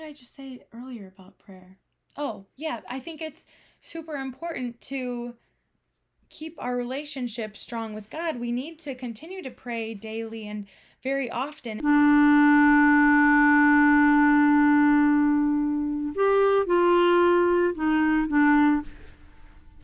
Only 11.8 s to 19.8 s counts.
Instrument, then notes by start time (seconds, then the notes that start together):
clarinet
11.80 D4
16.15 G4
16.66 F4
17.74 D#4
18.27 D4